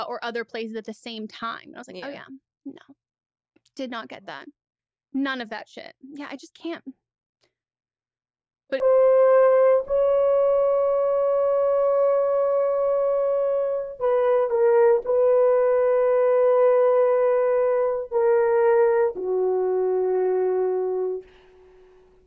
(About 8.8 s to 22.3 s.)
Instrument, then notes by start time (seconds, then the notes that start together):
horn
8.80 C5
9.87 C#5
13.99 B4
14.50 A#4
15.04 B4
18.11 A#4
19.15 F#4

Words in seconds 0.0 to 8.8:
or other places at the same time. And I was like, oh Yeah. yeah, no, did not get that. None of that shit. Yeah, I just can't. But